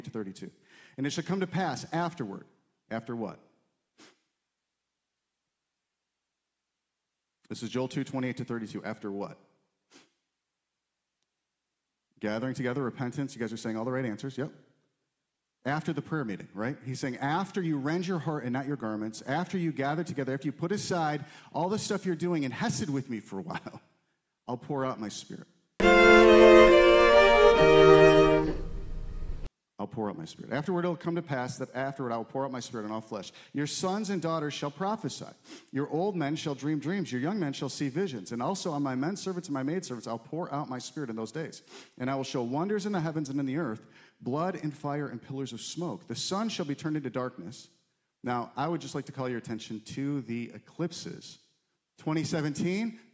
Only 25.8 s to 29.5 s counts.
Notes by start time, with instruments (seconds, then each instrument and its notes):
25.80 cello A3, viola F4, violin C5 F5
26.26 violin D#5
26.68 cello A#3, violin D5
27.11 viola G4, violin A#4
27.32 viola G#4
27.54 cello D#3, viola G4, violin D#5